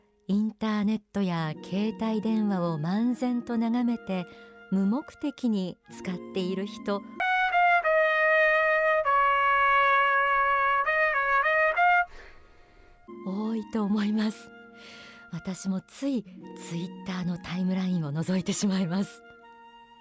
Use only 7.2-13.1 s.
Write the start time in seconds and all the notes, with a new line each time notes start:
7.20 F#5
7.52 F5
7.83 D#5
9.04 C#5
10.85 D#5
11.13 C#5
11.43 D#5
11.76 F5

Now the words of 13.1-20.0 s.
多いと思います。私もついツイッターのタイムラインを覗いてしまいます。